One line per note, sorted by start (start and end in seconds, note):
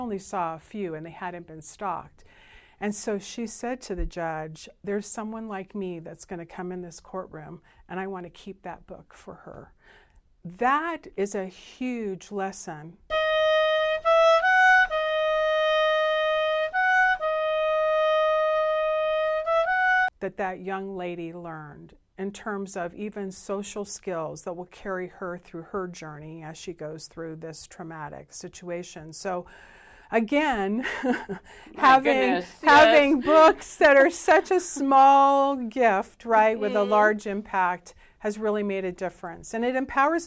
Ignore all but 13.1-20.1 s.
13.10 14.00 D#5
14.04 14.41 E5
14.41 14.87 F#5
14.89 16.69 D#5
16.72 17.17 F#5
17.19 19.44 D#5
19.44 19.65 E5
19.65 20.08 F#5